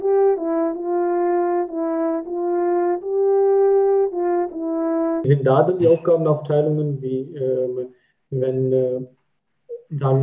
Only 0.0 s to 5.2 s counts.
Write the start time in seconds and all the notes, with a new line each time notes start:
0.00 G4
0.36 E4
0.74 F4
1.67 E4
2.25 F4
3.01 G4
4.11 F4
4.51 E4